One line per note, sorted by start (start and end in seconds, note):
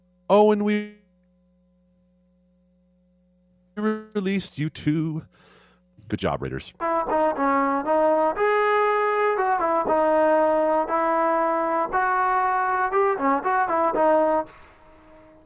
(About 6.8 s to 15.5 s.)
6.80 7.05 E4
7.10 7.35 D#4
7.36 7.84 C#4
7.84 8.35 D#4
8.36 9.37 G#4
9.37 9.59 F#4
9.59 9.85 E4
9.88 10.87 D#4
10.87 11.89 E4
11.92 12.91 F#4
12.91 13.17 G4
13.17 13.43 C#4
13.43 13.68 F#4
13.68 13.94 E4
13.94 14.45 D#4